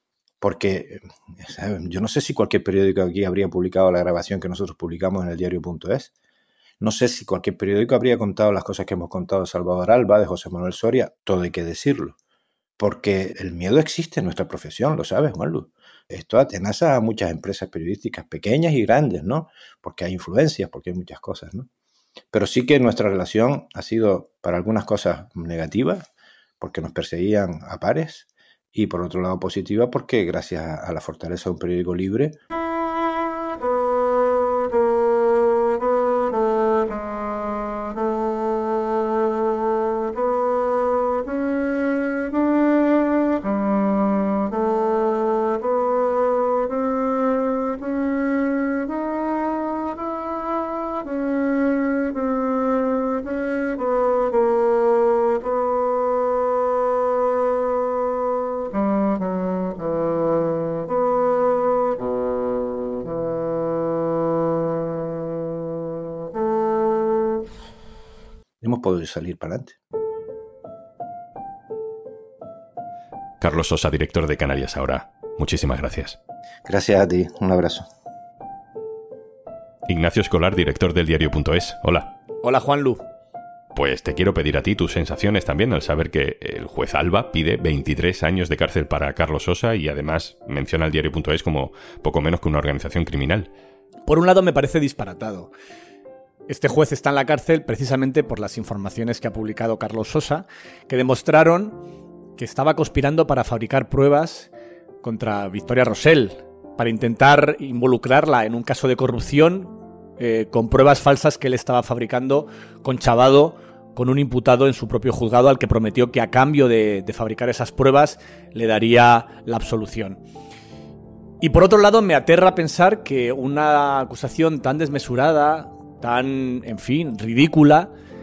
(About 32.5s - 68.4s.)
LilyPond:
\new Staff \with { instrumentName = "bassoon" } { \time 4/4 \tempo 4 = 55 e'4 b4 ais4 b8 a8 | gis4 a2 b4 | cis'4 d'4 g4 a4 | b4 c'4 cis'4 dis'4 |
e'4 cis'4 c'4 cis'8 b8 | ais4 b2. | g8 fis8 e4 b4 b,4 | e2. a4 | }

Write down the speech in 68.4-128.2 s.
hemos podido salir para adelante. Carlos Sosa, director de Canarias Ahora. Muchísimas gracias. Gracias a ti. Un abrazo. Ignacio Escolar, director del diario.es. Hola. Hola, Juan Lu. Pues te quiero pedir a ti tus sensaciones también al saber que el juez Alba pide 23 años de cárcel para Carlos Sosa y además menciona al diario.es como poco menos que una organización criminal. Por un lado me parece disparatado. Este juez está en la cárcel precisamente por las informaciones que ha publicado Carlos Sosa, que demostraron que estaba conspirando para fabricar pruebas contra Victoria Rosell, para intentar involucrarla en un caso de corrupción eh, con pruebas falsas que él estaba fabricando con Chavado, con un imputado en su propio juzgado al que prometió que a cambio de, fabricar esas pruebas le daría la absolución. Y por otro lado, me aterra pensar que una acusación tan desmesurada, tan, en fin, ridícula,